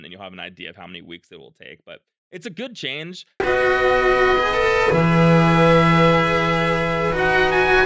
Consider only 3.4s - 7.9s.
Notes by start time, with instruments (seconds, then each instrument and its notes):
3.40 double bass B3, cello F#4, violin B4, oboe D#5
4.38 cello G#4
4.53 cello A4
4.90 double bass E3, cello G#4, oboe E5
7.12 double bass D#4, cello F#4, oboe F#5
7.50 oboe G#5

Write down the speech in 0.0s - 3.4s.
and you'll have an idea of how many weeks it will take. But it's a good change.